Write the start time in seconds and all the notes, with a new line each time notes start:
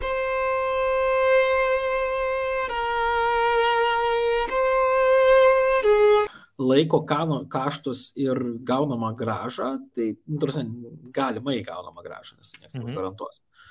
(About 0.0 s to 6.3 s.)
0.01 C5
2.69 A#4
4.49 C5
5.82 G#4